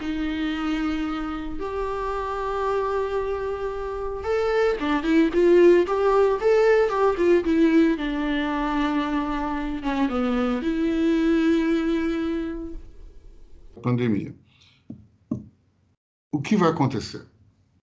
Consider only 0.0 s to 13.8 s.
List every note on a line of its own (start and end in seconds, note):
0.00 1.59 D#4
1.59 4.23 G4
4.23 4.76 A4
4.79 5.02 D4
5.02 5.29 E4
5.33 5.86 F4
5.86 6.39 G4
6.40 6.89 A4
6.89 7.15 G4
7.17 7.44 F4
7.44 7.97 E4
7.97 9.82 D4
9.82 10.09 C#4
10.09 10.61 B3
10.61 12.74 E4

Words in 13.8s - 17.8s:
pandemia. O que vai acontecer?